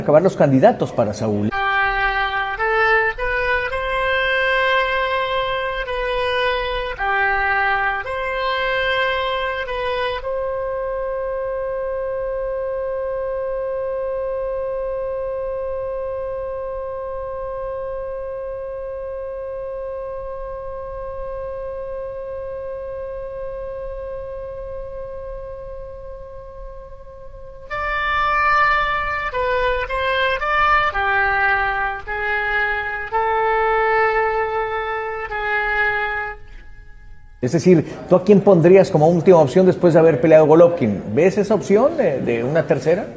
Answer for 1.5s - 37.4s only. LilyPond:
\new Staff \with { instrumentName = "oboe" } { \time 4/4 \tempo 4 = 55 g'4 a'8 b'8 c''2 | b'4 g'4 c''4. b'8 | c''1~ | c''1~ |
c''1~ | c''1 | d''4. b'8 c''8 d''8 g'4 | gis'4 a'2 gis'4 | }